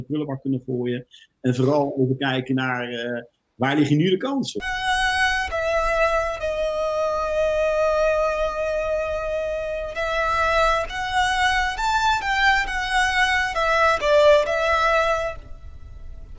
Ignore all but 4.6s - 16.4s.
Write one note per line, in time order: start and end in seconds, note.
4.60 5.50 F#5
5.50 6.40 E5
6.40 9.95 D#5
9.95 10.84 E5
10.89 11.77 F#5
11.77 12.21 A5
12.21 12.66 G5
12.66 13.54 F#5
13.54 13.99 E5
14.00 14.45 D5
14.45 15.35 E5